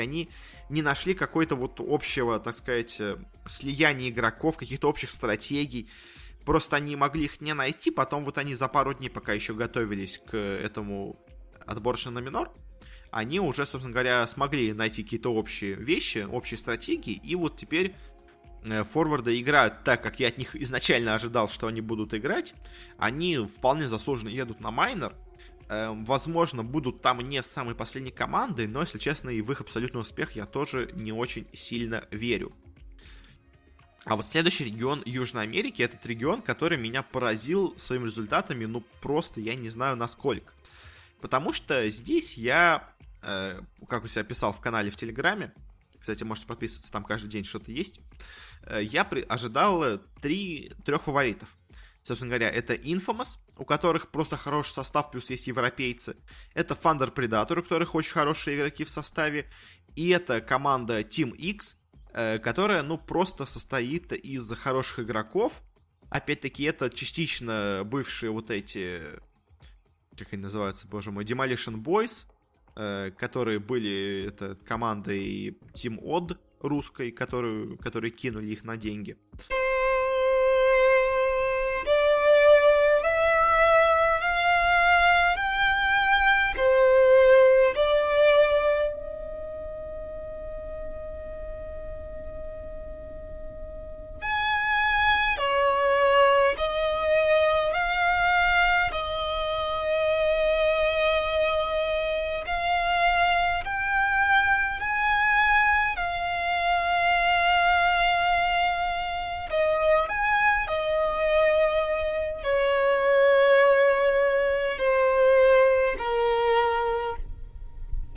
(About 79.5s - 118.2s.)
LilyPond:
\new Staff \with { instrumentName = "violin" } { \time 4/4 \tempo 4 = 51 c''2 d''4 e''4 | f''4 g''4 c''4 d''4 | dis''1~ | dis''8 gis''4 cis''4 dis''4 f''8~ |
f''8 dis''2. f''8~ | f''8 g''4 gis''4 f''4.~ | f''4. dis''8 gis''8 dis''4. | cis''2 c''4 ais'4 | }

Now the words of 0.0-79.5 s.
Они не нашли какой-то вот общего, так сказать, э, слияния игроков, каких-то общих стратегий. Просто они могли их не найти, потом вот они за пару дней, пока еще готовились к этому отборочному на минор, они уже, собственно говоря, смогли найти какие-то общие вещи, общие стратегии, и вот теперь э, форварды играют так, как я от них изначально ожидал, что они будут играть, они вполне заслуженно едут на майнер. Э, возможно, будут там не самой последней командой, но, если честно, и в их абсолютный успех я тоже не очень сильно верю. А вот следующий регион Южной Америки, этот регион, который меня поразил своими результатами, ну просто я не знаю насколько. Потому что здесь я, э, как у себя писал в канале в Телеграме, кстати, можете подписываться, там каждый день что-то есть, э, я при, ожидал три, трех фаворитов. Собственно говоря, это Infamous, у которых просто хороший состав, плюс есть европейцы. Это Thunder Predator, у которых очень хорошие игроки в составе. И это команда Team X, э, которая, ну, просто состоит из хороших игроков. Опять-таки, это частично бывшие вот эти как они называются, боже мой, Demolition Boys, э, которые были это, командой Team Odd русской, которую, которые кинули их на деньги.